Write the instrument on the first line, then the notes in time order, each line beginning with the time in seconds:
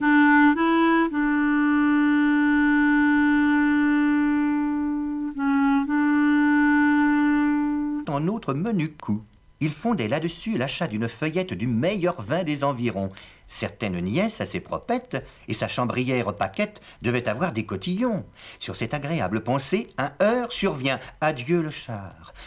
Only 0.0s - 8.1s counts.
clarinet
0.00 D4
0.55 E4
1.10 D4
5.34 C#4
5.85 D4